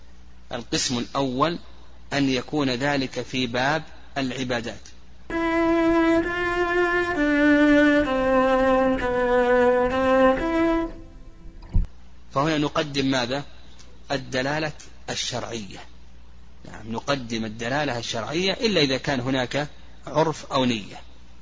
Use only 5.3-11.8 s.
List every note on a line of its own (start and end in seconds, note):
5.30 6.22 E4
6.24 7.15 F4
7.15 8.05 D4
8.05 8.97 C4
9.00 9.91 B3
9.91 10.37 C4
10.39 10.85 E4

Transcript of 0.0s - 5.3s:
القسم الأول أن يكون ذلك في باب العبادات.